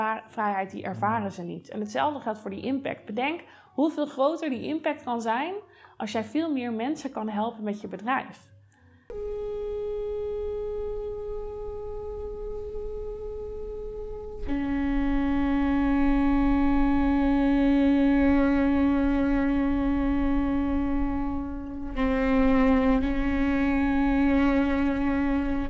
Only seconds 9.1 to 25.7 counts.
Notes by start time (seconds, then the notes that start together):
9.10 G#4
14.46 C#4
21.95 C4
23.01 C#4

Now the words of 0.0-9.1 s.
vrijheid, die ervaren ze niet. En hetzelfde geldt voor die impact. Bedenk hoeveel groter die impact kan zijn als jij veel meer mensen kan helpen met je bedrijf.